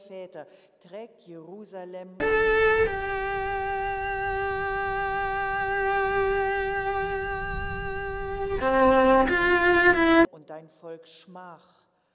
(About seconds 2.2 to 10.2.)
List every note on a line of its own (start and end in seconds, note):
2.20 2.86 A4
2.86 8.59 G4
8.60 9.27 C4
9.28 9.93 F4
9.93 10.25 E4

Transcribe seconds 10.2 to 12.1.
und dein Volk Schmach